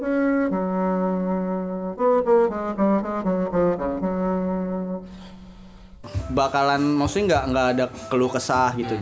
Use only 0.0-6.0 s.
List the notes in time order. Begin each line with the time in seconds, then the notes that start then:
0.00 C#4
0.50 F#3
1.96 B3
2.25 A#3
2.49 G#3
2.77 G3
3.01 G#3
3.23 F#3
3.51 F3
3.77 C#3
4.00 F#3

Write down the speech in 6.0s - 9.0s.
bakalan maksudnya nggak nggak ada keluh kesah gitu Hmm.